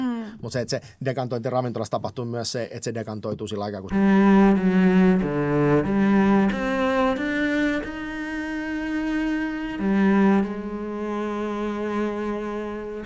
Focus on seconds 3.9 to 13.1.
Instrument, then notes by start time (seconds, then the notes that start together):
cello
3.91 G3
4.56 F#3
5.22 D3
5.84 G3
6.51 C4
7.16 D4
7.83 D#4
9.79 G3
10.43 G#3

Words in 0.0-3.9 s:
Mm. Mutta se, että se dekantointi ravintolassa tapahtuu myös se, että se dekantoituu sillä aikaa, kun